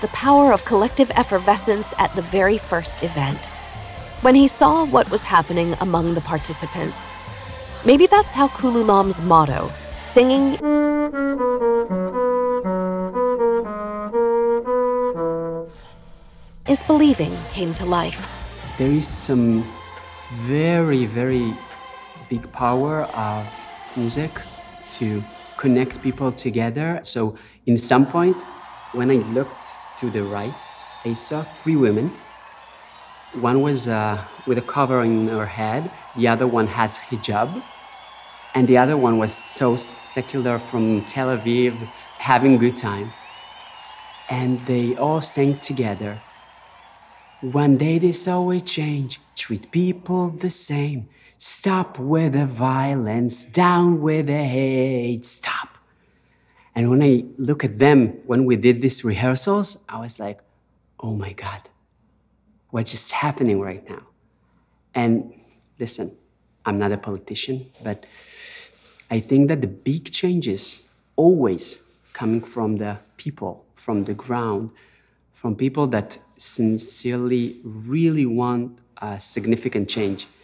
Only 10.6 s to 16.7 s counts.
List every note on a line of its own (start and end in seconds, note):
10.60 11.10 D4
11.11 11.36 C#4
11.36 11.59 B3
11.59 11.84 A#3
11.89 12.11 F#3
12.11 12.61 B3
12.63 13.12 F#3
13.12 13.37 B3
13.37 13.62 A#3
13.63 14.11 G#3
14.11 14.61 A#3
14.64 15.13 B3
15.13 15.64 E3